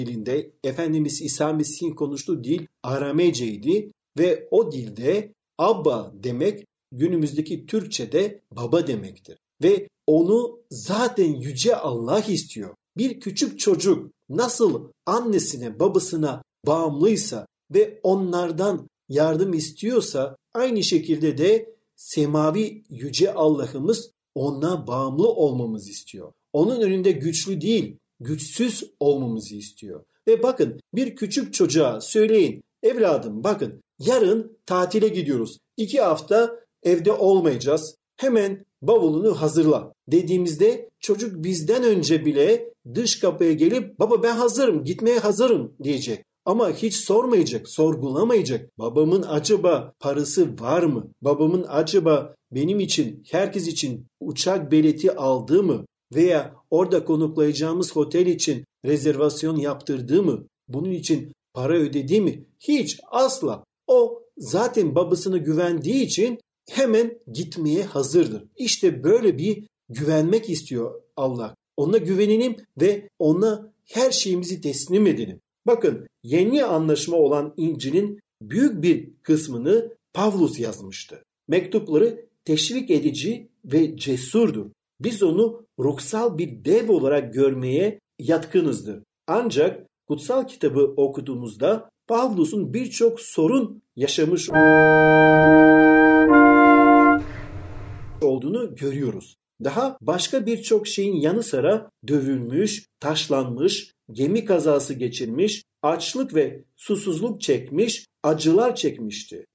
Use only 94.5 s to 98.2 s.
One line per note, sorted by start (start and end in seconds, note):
94.50 95.41 D#3
94.50 96.28 D#4
94.50 97.22 A#4
94.50 96.31 G5
95.42 96.26 D#4
96.26 97.16 D4
96.26 97.17 F4
96.26 97.21 F5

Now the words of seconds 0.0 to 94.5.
dilinde Efendimiz İsa Mesih'in konuştuğu dil Arameceydi ve o dilde Abba demek günümüzdeki Türkçe'de baba demektir. Ve onu zaten yüce Allah istiyor. Bir küçük çocuk nasıl annesine babasına bağımlıysa ve onlardan yardım istiyorsa aynı şekilde de semavi yüce Allah'ımız ona bağımlı olmamızı istiyor. Onun önünde güçlü değil, güçsüz olmamızı istiyor. Ve bakın bir küçük çocuğa söyleyin, evladım bakın yarın tatile gidiyoruz. İki hafta evde olmayacağız. Hemen bavulunu hazırla dediğimizde çocuk bizden önce bile dış kapıya gelip baba ben hazırım gitmeye hazırım diyecek. Ama hiç sormayacak, sorgulamayacak. Babamın acaba parası var mı? Babamın acaba benim için, herkes için uçak bileti aldığı mı? Veya orada konuklayacağımız otel için rezervasyon yaptırdığı mı? Bunun için para ödedi mi? Hiç asla. O zaten babasına güvendiği için hemen gitmeye hazırdır. İşte böyle bir güvenmek istiyor Allah. Ona güvenelim ve ona her şeyimizi teslim edelim. Bakın yeni anlaşma olan İncil'in büyük bir kısmını Pavlus yazmıştı. Mektupları teşvik edici ve cesurdur. Biz onu ruhsal bir dev olarak görmeye yatkınızdır. Ancak kutsal kitabı okuduğumuzda Pavlus'un birçok sorun yaşamış